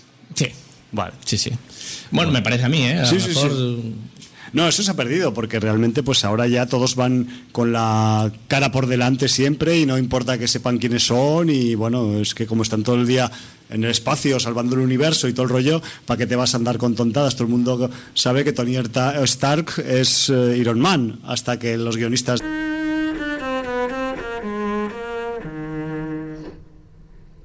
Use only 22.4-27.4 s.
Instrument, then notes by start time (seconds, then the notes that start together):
cello
22.40 D#4
23.18 D4
23.40 C4
23.65 B3
23.89 C4
24.19 A#3
24.42 G#3
24.90 A#3
25.44 D#3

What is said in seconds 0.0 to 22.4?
Sí, Vale. sí, sí. Bueno, me parece a mí, ¿eh? A Sí, lo sí, mejor, sí. No, eso se ha perdido porque realmente pues ahora ya todos van con la cara por delante siempre y no importa que sepan quiénes son y bueno, es que como están todo el día en el espacio salvando el universo y todo el rollo, ¿para qué te vas a andar con tontadas? Todo el mundo sabe que Tony Stark es eh, Iron Man hasta que los guionistas